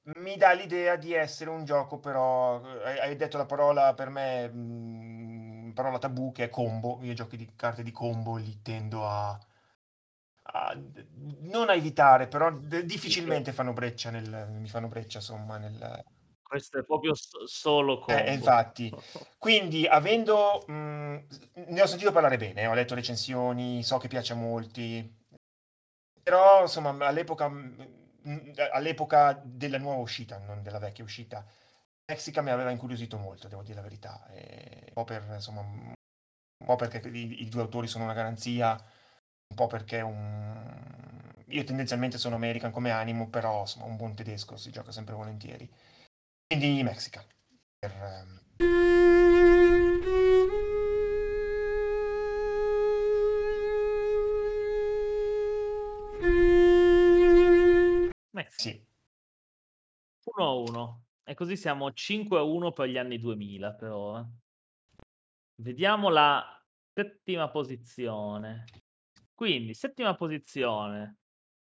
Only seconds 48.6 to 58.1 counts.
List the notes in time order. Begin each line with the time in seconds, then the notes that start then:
48.60 F4
50.03 F#4
50.48 G#4
56.21 F4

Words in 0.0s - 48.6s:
Mi dà l'idea di essere un gioco, però. Hai detto la parola per me, mh, mm, parola tabù, che è combo. Io giochi di carte di combo li tendo a. a non a evitare, però difficilmente fanno breccia nel, mi fanno breccia, insomma, nel, questo è proprio solo combo. Eh, infatti. Quindi, avendo... Mh, ne ho sentito parlare bene, ho letto recensioni, so che piace a molti, però, insomma, all'epoca, mh, all'epoca della nuova uscita, non della vecchia uscita, Mexica mi aveva incuriosito molto, devo dire la verità. E un po' per, insomma, un po' perché i, i due autori sono una garanzia, un po' perché un... io tendenzialmente sono American come animo, però insomma un buon tedesco si gioca sempre volentieri. Quindi Mexica. Per, ehm,